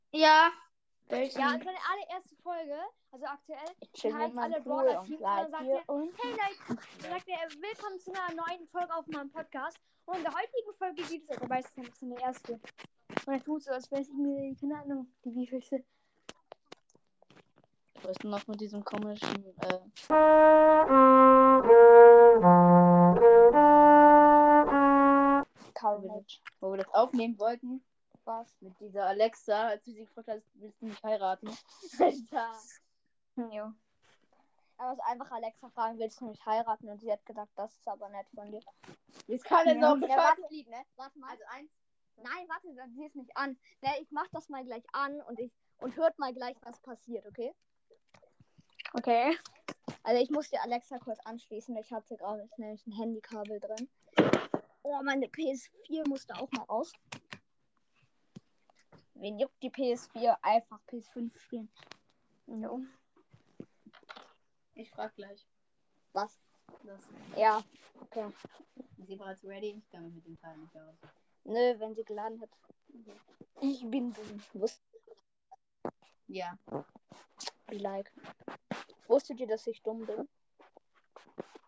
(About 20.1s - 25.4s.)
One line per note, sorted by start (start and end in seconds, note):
20.10 20.86 D#4
20.87 21.63 C4
21.65 22.40 A#3
22.40 23.16 F3
23.17 23.52 A#3
23.52 24.66 D4
24.70 25.43 C#4